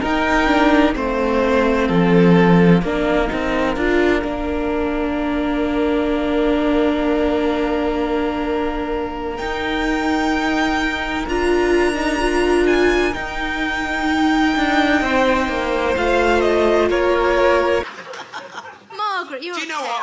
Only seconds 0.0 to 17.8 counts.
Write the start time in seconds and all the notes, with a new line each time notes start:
0.00 D#4 A#4 G5
0.46 D4
0.94 A3 C4 C5 F5
1.88 F3 A4
2.82 A#3 D4 A#4
3.26 C4 D#4
3.76 D4 F4
4.22 A#3 D4
9.37 D#4 G5
11.27 D4 F4 A#5
11.95 D#4
12.19 F4
12.67 G#5
13.13 D#4 G5
14.56 D4
15.01 C4 C5
15.48 A#3
15.95 A3 F4 F5
16.41 D#5
16.89 A#3 A#4 C#5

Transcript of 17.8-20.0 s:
Margaret, you're Do you know what?